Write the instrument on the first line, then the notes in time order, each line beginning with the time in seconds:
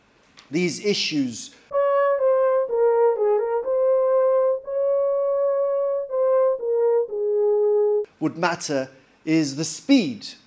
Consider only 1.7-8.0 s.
horn
1.71 C#5
2.19 C5
2.69 A#4
3.16 G#4
3.38 A#4
3.64 C5
4.64 C#5
6.09 C5
6.59 A#4
7.08 G#4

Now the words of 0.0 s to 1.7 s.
these issues